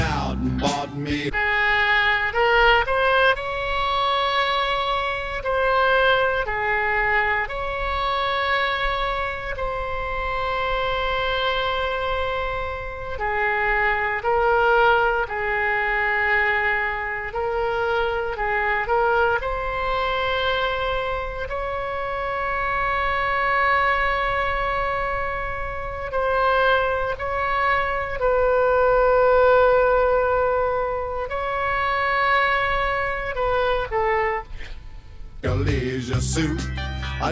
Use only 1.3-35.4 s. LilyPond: \new Staff \with { instrumentName = "oboe" } { \time 4/4 \tempo 4 = 58 gis'4 ais'8 c''8 cis''2 | c''4 gis'4 cis''2 | c''2.~ c''8 gis'8~ | gis'8 ais'4 gis'2 ais'8~ |
ais'8 gis'8 ais'8 c''2 cis''8~ | cis''1 | c''4 cis''4 b'2~ | b'4 cis''2 b'8 a'8 | }